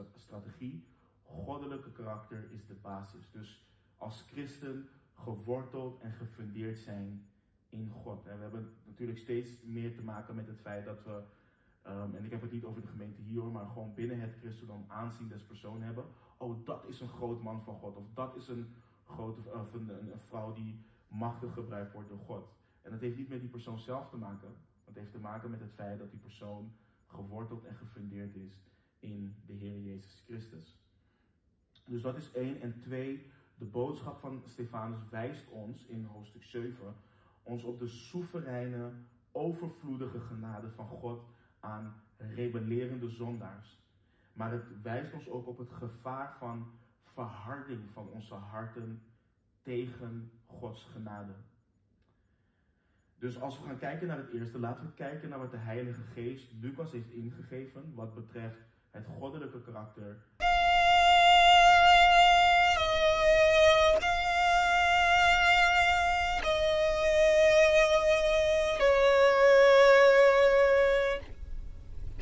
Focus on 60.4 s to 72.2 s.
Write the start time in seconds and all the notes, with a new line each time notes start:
60.40 F5
62.76 D#5
64.01 F5
66.43 D#5
68.79 C#5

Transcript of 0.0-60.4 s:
strategie. Goddelijke karakter is de basis. Dus als christen geworteld en gefundeerd zijn in God. En we hebben natuurlijk steeds meer te maken met het feit dat we, um, en ik heb het niet over de gemeente hier maar gewoon binnen het christendom aanzien des persoon hebben. Oh, dat is een groot man van God. Of dat is een, grote, of een, een vrouw die machtig gebruikt wordt door God. En dat heeft niet met die persoon zelf te maken. Het heeft te maken met het feit dat die persoon geworteld en gefundeerd is in de Heer Jezus Christus. Dus dat is één. En twee, de boodschap van Stefanus wijst ons in hoofdstuk 7 ons op de soevereine, overvloedige genade van God aan rebellerende zondaars. Maar het wijst ons ook op het gevaar van verharding van onze harten tegen Gods genade. Dus als we gaan kijken naar het eerste, laten we kijken naar wat de Heilige Geest Lucas heeft ingegeven wat betreft het goddelijke karakter